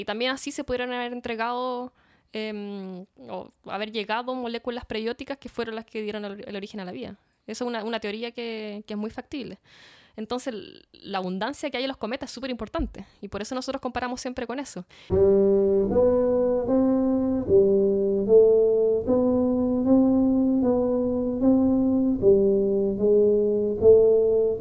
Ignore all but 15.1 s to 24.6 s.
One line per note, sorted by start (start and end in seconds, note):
15.10 15.89 G3
15.90 16.67 B3
16.67 17.46 C4
17.48 18.27 G3
18.27 19.05 A3
19.07 19.84 B3
19.84 20.62 C4
20.62 21.41 B3
21.41 22.19 C4
22.21 22.98 G3
22.98 23.77 G#3
23.81 24.60 A3